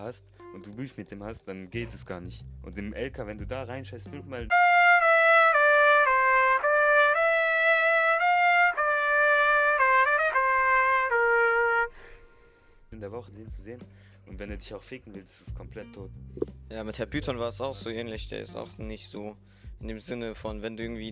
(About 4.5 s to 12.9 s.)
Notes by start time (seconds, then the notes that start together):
4.50 F5
5.00 E5
5.53 D5
6.05 C5
6.62 D5
7.14 E5
8.19 F5
8.76 D5
9.78 C5
10.05 D5
10.18 D#5
10.34 C5
11.10 A#4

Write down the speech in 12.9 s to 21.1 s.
in der Woche den zu sehen und wenn er dich auch ficken will, ist es komplett tot. Ja, mit Herr Python war es auch so ähnlich. Der ist auch nicht so in dem Sinne von, wenn du irgendwie